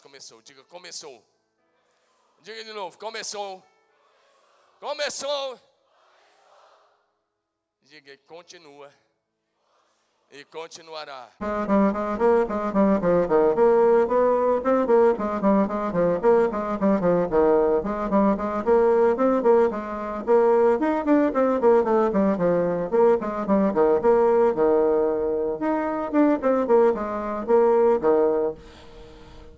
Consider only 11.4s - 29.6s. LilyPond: \new Staff \with { instrumentName = "bassoon" } { \time 4/4 \tempo 4 = 112 gis8 g8 gis8 ais8 gis8 g8 f8 dis8 | ais4 b4 c'8 ais8 gis8 g8 | gis8 f8 ais8 gis8 g8 f8 dis4 | gis8 g8 gis8 ais4 c'8 ais8 gis8~ |
gis8 ais4 dis'8 d'8 c'8 ais8 a8 | g8 f4 ais8 gis8 g8 dis8 ais8~ | ais8 dis2 dis'4 d'8 | c'8 ais8 gis4 ais4 dis4 | }